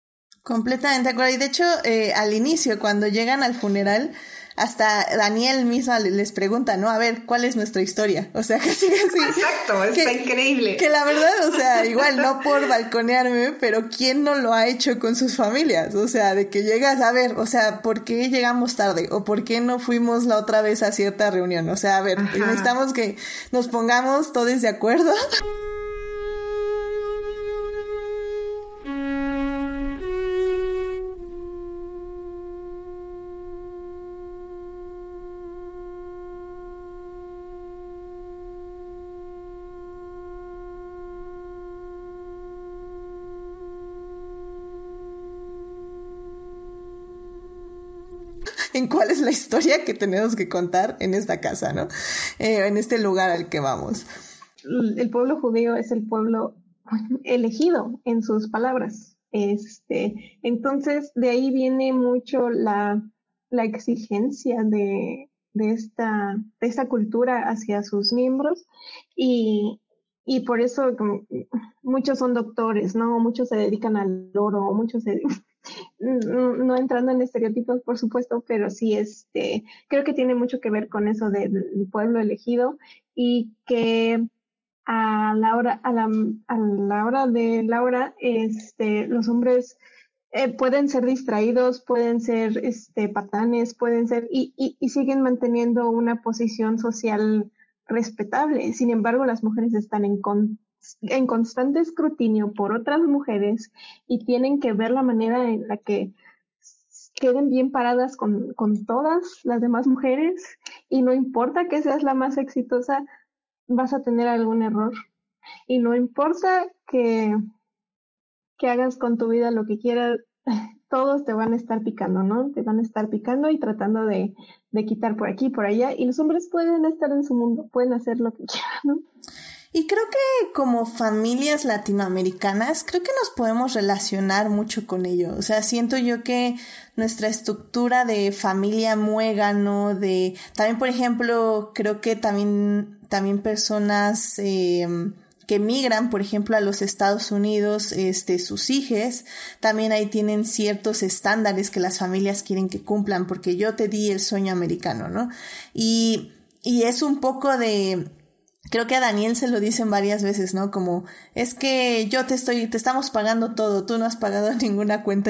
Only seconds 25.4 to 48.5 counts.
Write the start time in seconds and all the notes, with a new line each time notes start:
25.40 G#4
28.84 C#4
30.00 F#4
31.13 F4